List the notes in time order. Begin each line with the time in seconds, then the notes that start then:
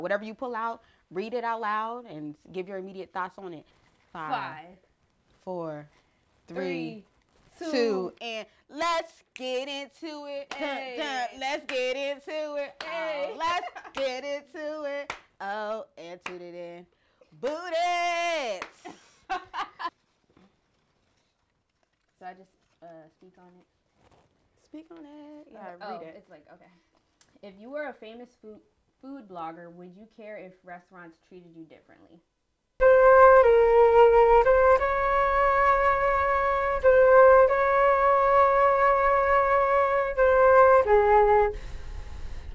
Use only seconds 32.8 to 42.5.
32.80 C5
33.43 A#4
34.44 C5
34.79 C#5
36.83 C5
37.48 C#5
40.16 C5
40.85 G#4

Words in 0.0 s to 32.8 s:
Whatever you pull out, read it out loud and give your immediate thoughts on it. Five, four, three, three, two, and let's get into it. Dun, Hey. dun, let's get into it. Hey. Oh, let's get into it. Oh, and toot it in. Boot it. So I just uh, speak on it. Speak on it. Yeah, oh, read it. it's like okay. If you were a famous food food blogger, would you care if restaurants treated you differently?